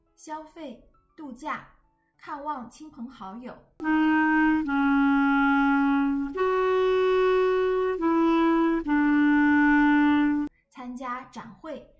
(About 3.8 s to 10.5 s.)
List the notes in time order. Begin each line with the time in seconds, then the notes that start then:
3.80 D#4
4.63 C#4
6.34 F#4
7.98 E4
8.85 D4